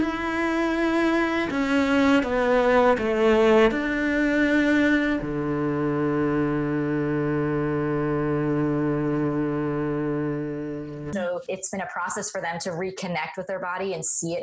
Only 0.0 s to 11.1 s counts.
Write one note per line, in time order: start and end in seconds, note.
0.00 1.48 E4
1.50 2.23 C#4
2.23 2.97 B3
2.98 3.70 A3
3.70 5.19 D4
5.21 11.13 D3